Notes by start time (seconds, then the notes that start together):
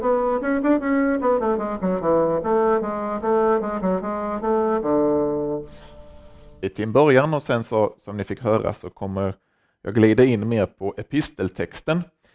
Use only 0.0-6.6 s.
0.00 B3
0.41 C#4
0.63 D4
0.79 C#4
1.21 B3
1.39 A3
1.57 G#3
1.81 F#3
2.00 E3
2.43 A3
2.80 G#3
3.21 A3
3.60 G#3
3.81 F#3
4.01 G#3
4.40 A3
4.81 D3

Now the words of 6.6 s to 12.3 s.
i till en början och sen så som ni fick höra så kommer jag glida in mer på episteltexten